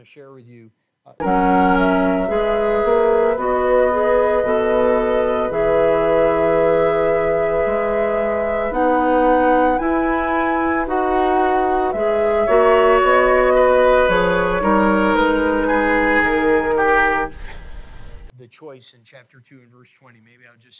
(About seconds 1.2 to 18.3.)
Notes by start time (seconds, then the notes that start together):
1.20 F#3 C#4 A#4 F#5
1.78 E5
2.27 G#3 G#4 B4
2.84 A#3
3.36 B3 F#4 D#5
3.91 G#4
4.43 B2 A4
5.50 E3 G#4 E5
7.66 G#3
8.70 B3 D#4 F#5
9.78 E4 G#5
10.86 D#4 F#4 F#5
11.92 G#3 G#4 E5
12.45 A#3 F#4 C#5
13.02 B3 D#5
13.55 B4
14.08 F3 G#4 C#5
14.60 G3 D#4 A#4
15.14 G#3 B4
15.67 G#4
16.20 D#3 A#4
16.76 G4